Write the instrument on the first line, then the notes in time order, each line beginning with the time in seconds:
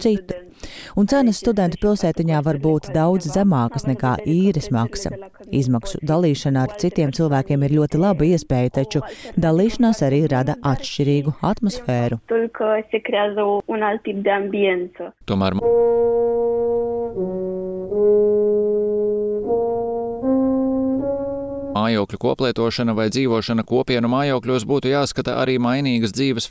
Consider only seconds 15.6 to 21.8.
tuba
15.60 A#3
17.14 F#3
17.89 G#3
19.46 A#3
20.22 C4
20.99 C#4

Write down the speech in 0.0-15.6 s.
citu. Un cenas studentu pilsētiņā var būt daudz zemākas nekā īres maksa. Izmaksu dalīšana ar citiem cilvēkiem ir ļoti laba iespēja, taču dalīšanās arī rada atšķirīgu atmosfēru. Tomēr